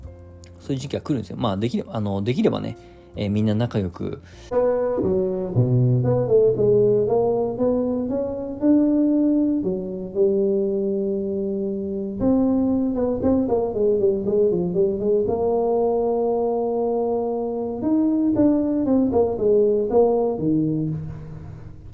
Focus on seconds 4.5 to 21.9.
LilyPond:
\new Staff \with { instrumentName = "tuba" } { \time 4/4 \tempo 4 = 117 b4 fis4 b,4 b8 a8 | gis4 ais4 b4 cis'4 | d'2 fis4 g4~ | g2. c'4~ |
c'8 b8 c'8 ais8 gis8 g8 gis8 f8 | g8 gis8 ais2.~ | ais2 dis'4 d'4 | c'8 ais8 gis4 ais4 dis4 | }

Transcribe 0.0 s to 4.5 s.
そういう時期が来るんですよまあできればあのできればね、えー、みんな仲良く、